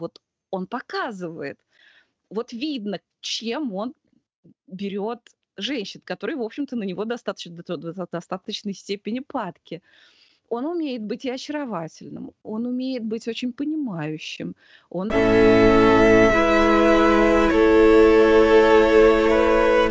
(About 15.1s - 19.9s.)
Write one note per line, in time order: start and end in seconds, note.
15.10 16.30 A2
15.10 16.32 C#4
15.10 16.32 A4
15.10 17.49 E5
16.30 17.50 G#3
16.30 19.91 E4
16.30 17.52 B4
17.49 19.91 A3
17.49 19.29 A4
17.49 19.89 C#5
19.29 19.89 B4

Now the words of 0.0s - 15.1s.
вот он показывает, вот видно, чем он берет женщин, которые, в общем-то, на него достаточно, до, до достаточной степени падки. Он умеет быть и очаровательным, он умеет быть очень понимающим, он